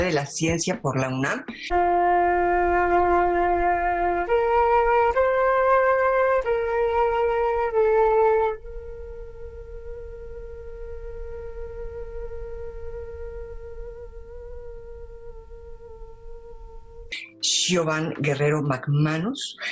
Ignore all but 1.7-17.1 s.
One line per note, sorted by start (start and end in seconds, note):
1.70 4.26 F4
4.27 5.13 A#4
5.14 6.43 C5
6.44 7.72 A#4
7.72 8.55 A4
8.55 17.12 A#4